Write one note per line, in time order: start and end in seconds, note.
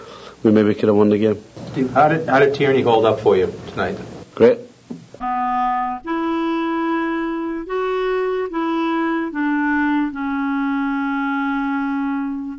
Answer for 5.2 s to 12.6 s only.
5.20 6.00 B3
6.04 7.66 E4
7.66 8.48 F#4
8.50 9.31 E4
9.31 10.11 D4
10.11 12.58 C#4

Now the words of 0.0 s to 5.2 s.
we maybe could have won the game. Steve, how did how did Tierney hold up for you tonight? Great.